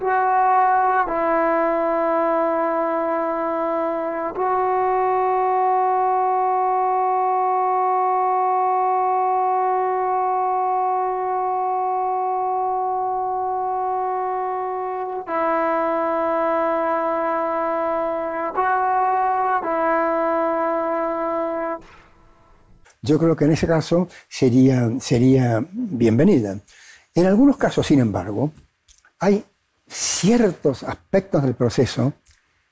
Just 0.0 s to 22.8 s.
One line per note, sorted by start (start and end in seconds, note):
0.00 1.07 F#4
1.07 4.34 E4
4.36 15.27 F#4
15.27 18.54 E4
18.56 19.63 F#4
19.63 21.81 E4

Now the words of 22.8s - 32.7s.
yo creo que en ese caso sería, sería bienvenida. En algunos casos, sin embargo, hay ciertos aspectos del proceso